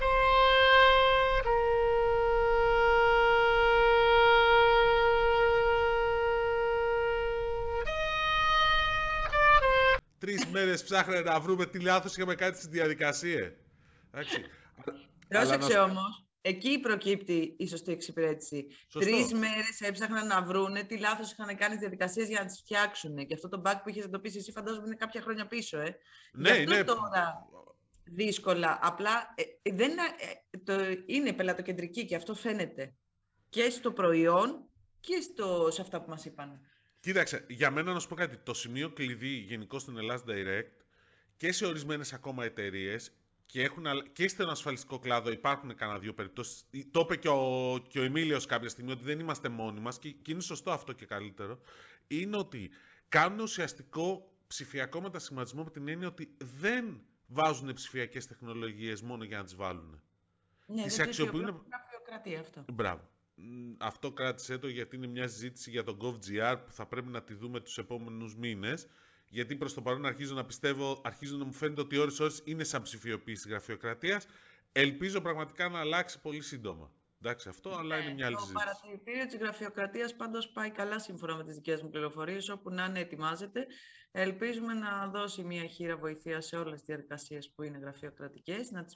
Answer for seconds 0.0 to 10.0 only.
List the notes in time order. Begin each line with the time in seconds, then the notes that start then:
0.00 C5
1.44 A#4
7.85 D#5
9.31 D5
9.61 C5